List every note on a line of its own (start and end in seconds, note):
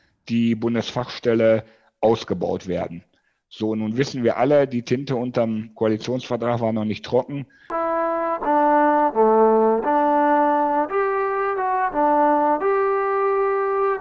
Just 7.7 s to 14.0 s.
7.70 8.40 E4
8.44 9.13 D4
9.13 9.82 A3
9.84 10.88 D4
10.89 11.57 G4
11.57 11.91 F#4
11.92 12.60 D4
12.60 13.99 G4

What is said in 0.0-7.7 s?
die Bundesfachstelle ausgebaut werden. So, nun wissen wir alle, die Tinte unterm Koalitionsvertrag war noch nicht trocken.